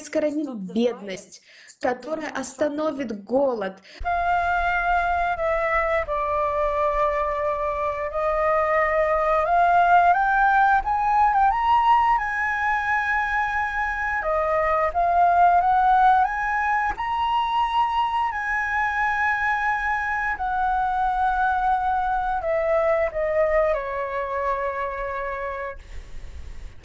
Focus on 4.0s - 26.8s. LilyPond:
\new Staff \with { instrumentName = "flute" } { \time 4/4 \tempo 4 = 88 f''2 e''4 d''4~ | d''2 dis''2 | f''4 g''4 gis''8. g''16 ais''4 | gis''2. dis''4 |
f''4 fis''4 gis''4 ais''4~ | ais''4 gis''2. | fis''2. e''4 | dis''4 cis''2. | }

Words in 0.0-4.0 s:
искоренит бедность, которая остановит голод,